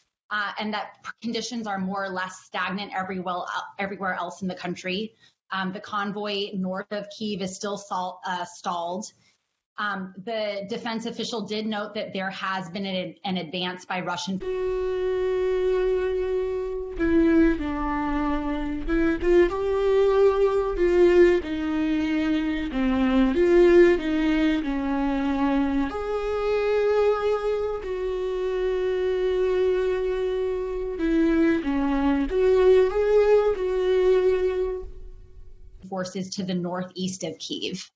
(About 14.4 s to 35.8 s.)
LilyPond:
\new Staff \with { instrumentName = "viola" } { \time 4/4 \tempo 4 = 94 fis'1 | e'4 d'2 e'8 f'8 | g'2 f'4 dis'4~ | dis'4 c'4 f'4 dis'4 |
cis'2 gis'2~ | gis'4 fis'2.~ | fis'2 e'4 cis'4 | fis'4 gis'4 fis'2 | }